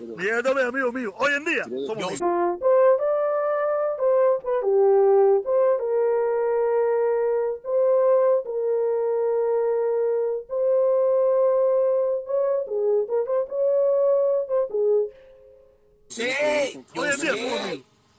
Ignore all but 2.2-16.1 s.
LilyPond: \new Staff \with { instrumentName = "horn" } { \time 4/4 \tempo 4 = 149 f'4 c''4 d''2~ | d''8 c''4 b'8 g'2 | c''4 ais'2.~ | ais'4. c''2 ais'8~ |
ais'1~ | ais'8 c''2.~ c''8~ | c''4 cis''4 gis'4 ais'8 c''8 | cis''2~ cis''8 c''8 gis'4 | }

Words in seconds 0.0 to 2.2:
Miguel Gómez es amigo mío. Hoy en día somos yo amigos.